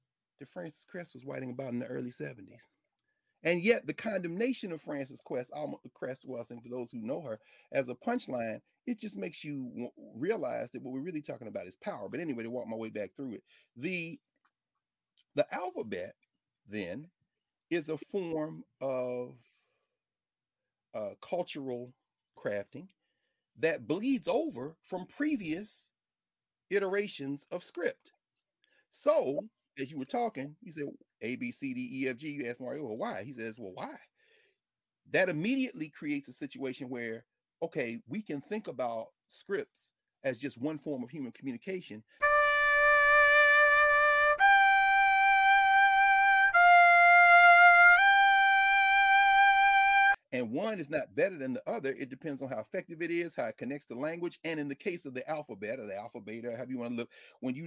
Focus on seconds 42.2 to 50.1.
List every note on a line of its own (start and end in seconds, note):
42.21 44.38 D5
44.39 46.53 G5
46.53 47.97 F5
47.97 50.14 G5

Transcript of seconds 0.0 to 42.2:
that Frances Cress was writing about in the early 70s? And yet, the condemnation of Frances Quest, Cress Welsing, for those who know her, as a punchline, it just makes you realize that what we're really talking about is power. But anyway, to walk my way back through it, the the alphabet then is a form of uh, cultural crafting that bleeds over from previous iterations of script. So, as you were talking, you said A, B, C, D, E, F, G. You asked Mario, well, why? He says, well, why? That immediately creates a situation where, okay, we can think about scripts as just one form of human communication,